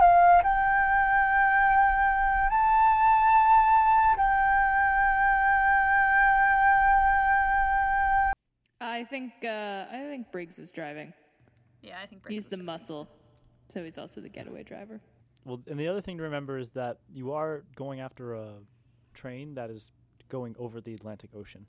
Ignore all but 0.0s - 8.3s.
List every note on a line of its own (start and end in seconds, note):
0.00 0.42 F5
0.43 2.49 G5
2.49 4.16 A5
4.16 8.33 G5